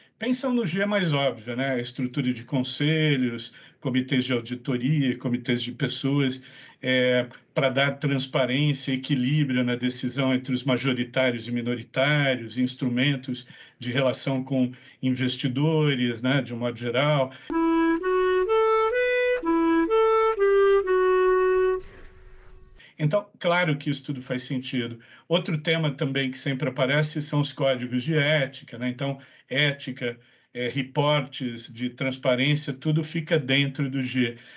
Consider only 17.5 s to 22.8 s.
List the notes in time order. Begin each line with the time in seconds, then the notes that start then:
17.50 E4
18.00 F#4
18.45 A4
18.91 B4
19.43 E4
19.87 A4
20.37 G4
20.83 F#4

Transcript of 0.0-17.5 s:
pensam no G mais óbvio, né? Estrutura de conselhos, comitês de auditoria, comitês de pessoas, é, para dar transparência, equilíbrio na decisão entre os majoritários e minoritários, instrumentos de relação com investidores, né, de um modo geral.